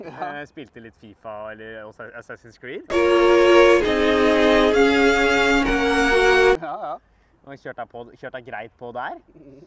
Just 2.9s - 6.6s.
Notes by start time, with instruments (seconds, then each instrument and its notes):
2.90 cello A#3, viola F4, violin A#4 C#5
3.79 viola D#4, violin G#4 D#5
3.85 cello C4
4.72 cello C#4, viola C#4, violin F5
5.63 cello A#3, violin A#4 F#5
6.11 viola F#4